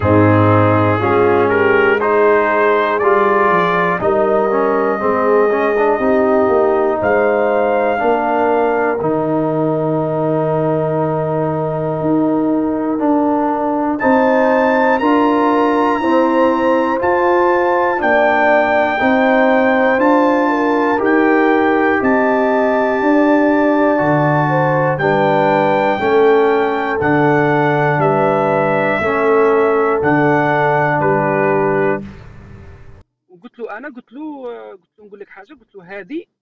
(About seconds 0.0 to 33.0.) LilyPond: <<
  \new Staff \with { instrumentName = "trumpet" } { \time 4/4 \tempo 4 = 60 gis'4. ais'8 c''4 d''4 | dis''2. f''4~ | f''4 g''2.~ | g''2 a''4 ais''4~ |
ais''4 a''4 g''2 | a''4 g''4 a''2~ | a''4 g''2 fis''4 | e''2 fis''4 b'4 | }
  \new Staff \with { instrumentName = "horn" } { \time 4/4 dis'4 f'8 g'8 gis'2 | ais'4 gis'4 g'4 c''4 | ais'1~ | ais'2 c''4 ais'4 |
c''2 d''4 c''4~ | c''8 ais'4. dis''4 d''4~ | d''8 c''8 b'4 a'2 | b'4 a'2 g'4 | }
  \new Staff \with { instrumentName = "trombone" } { \time 4/4 c'4 cis'4 dis'4 f'4 | dis'8 cis'8 c'8 cis'16 d'16 dis'2 | d'4 dis'2.~ | dis'4 d'4 dis'4 f'4 |
c'4 f'4 d'4 dis'4 | f'4 g'2. | fis'4 d'4 cis'4 d'4~ | d'4 cis'4 d'2 | }
  \new Staff \with { instrumentName = "tuba" } { \time 4/4 gis,4 gis2 g8 f8 | g4 gis4 c'8 ais8 gis4 | ais4 dis2. | dis'4 d'4 c'4 d'4 |
e'4 f'4 ais4 c'4 | d'4 dis'4 c'4 d'4 | d4 g4 a4 d4 | g4 a4 d4 g4 | }
>>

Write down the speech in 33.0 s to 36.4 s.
وقلت له أنا قلت له قلت له نقول لك حاجة قلت له à des